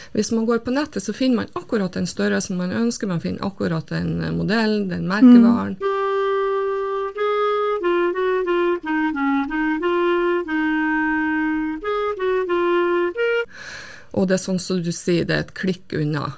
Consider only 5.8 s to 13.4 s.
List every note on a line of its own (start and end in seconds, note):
5.80 7.14 G4
7.15 7.80 G#4
7.80 8.12 F4
8.12 8.44 F#4
8.44 8.77 F4
8.83 9.12 D#4
9.12 9.46 C#4
9.47 9.79 D#4
9.79 10.45 F4
10.45 11.78 D#4
11.81 12.15 G#4
12.17 12.45 F#4
12.45 13.12 F4
13.15 13.45 A#4